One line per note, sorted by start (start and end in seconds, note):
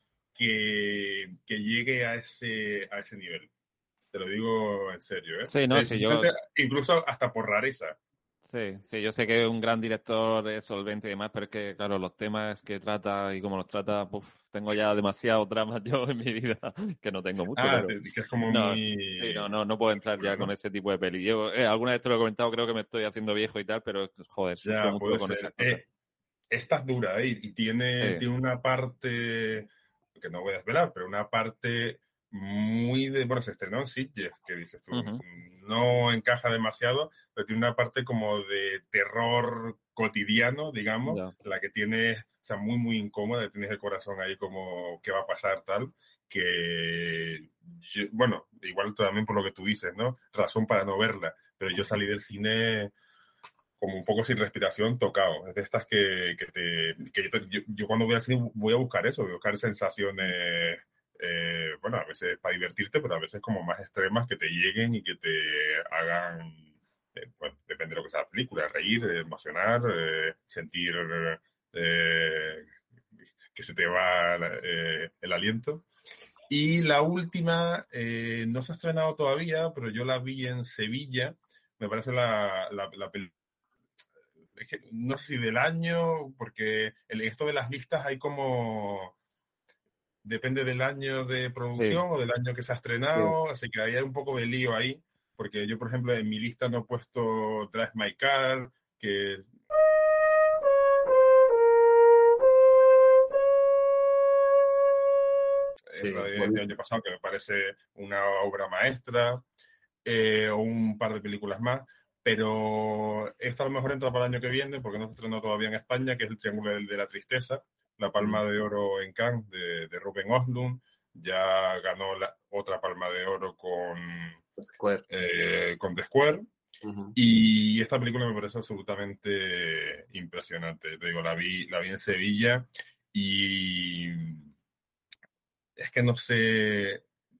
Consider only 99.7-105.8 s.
99.70 100.60 D#5
100.62 101.06 C#5
101.06 101.49 C5
101.49 102.39 A#4
102.39 103.29 C5
103.30 105.77 C#5